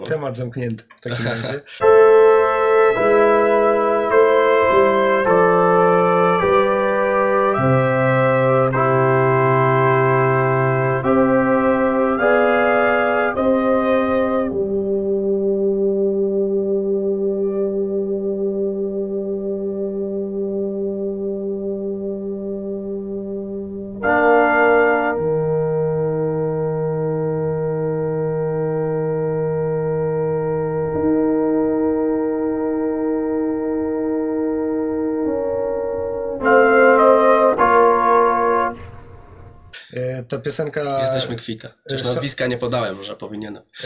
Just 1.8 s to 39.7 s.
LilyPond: <<
  \new Staff \with { instrumentName = "trumpet" } { \time 4/4 \tempo 4 = 52 e''2 c''4 d''4~ | d''4 e''4 c''2 | e''4 f''4 dis''4 d''4~ | d''1~ |
d''2.~ d''16 f''8.~ | f''16 g''2.~ g''8.~ | g''1~ | g''2 f''8 dis''8 cis''4 | }
  \new Staff \with { instrumentName = "horn" } { \time 4/4 c''4 b'4 c''2 | b'4 c''4 g'2 | c''4 d''4 c''4 b'4~ | b'1~ |
b'2.~ b'16 ais'8.~ | ais'1~ | ais'1~ | ais'2 c''4 ais'4 | }
  \new Staff \with { instrumentName = "trombone" } { \time 4/4 a'4 e'2 a'4 | g'2 e'2 | g'4 gis'4 g'2~ | g'1~ |
g'2.~ g'16 d'8.~ | d'16 dis'2.~ dis'8.~ | dis'1~ | dis'2 c'4 f'4 | }
  \new Staff \with { instrumentName = "tuba" } { \time 4/4 a4 gis4 a8 g8 f4 | g4 c2. | c'4 b4 c'4 g4~ | g1~ |
g2.~ g16 ais8.~ | ais16 dis2.~ dis8.~ | dis4~ dis16 dis'2~ dis'8.~ | dis'4 cis'4 a4 ais4 | }
>>